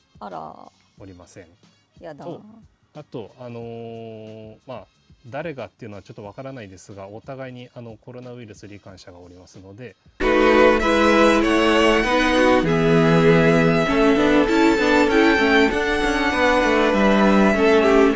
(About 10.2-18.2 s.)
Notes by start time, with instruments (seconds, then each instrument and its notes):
10.20 cello A3, viola D#4, violin F#4 B4
10.79 cello G#3, viola E4, violin B4 E5
11.41 cello A3, violin C#5 F#5
12.04 cello B3, viola D#4, violin B4
12.36 violin F#4
12.62 cello E3, viola B3, violin G#4 E5
13.85 cello A3, viola C#4, violin A4
14.15 cello B3, viola D4
14.47 cello C#4, viola E4, violin A5
14.78 cello B3, viola D4
15.07 cello C#4, viola E4, violin G5
15.37 cello A3, viola C#4
15.71 cello D4, viola D4, violin F#5
16.04 cello C#4
16.31 cello B3, violin B4
16.64 cello A3
16.93 cello G3, violin E5
17.54 cello A3, viola C#4, violin A4
17.82 violin G4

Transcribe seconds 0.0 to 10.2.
あら。おりません。やだ。とあとあのーまあ誰がっていうのはちょっとわからないですがお互いにあのコロナウイルス罹患者がおりますので、